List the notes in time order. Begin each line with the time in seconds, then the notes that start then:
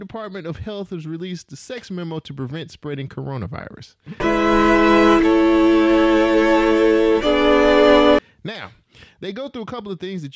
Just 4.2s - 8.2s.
4.20 G#3 E4 B4 E5
5.19 A3 A4 C#5
7.21 B3 D4 G#4 D5